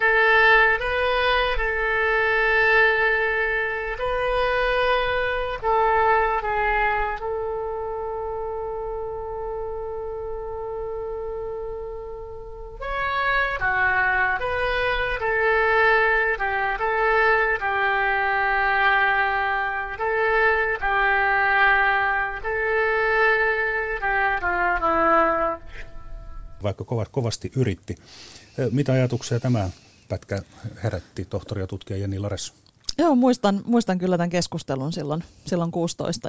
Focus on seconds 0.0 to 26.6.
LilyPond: \new Staff \with { instrumentName = "oboe" } { \time 4/4 \tempo 4 = 75 a'4 b'4 a'2~ | a'4 b'2 a'4 | gis'4 a'2.~ | a'1 |
cis''4 fis'4 b'4 a'4~ | a'8 g'8 a'4 g'2~ | g'4 a'4 g'2 | a'2 g'8 f'8 e'4 | }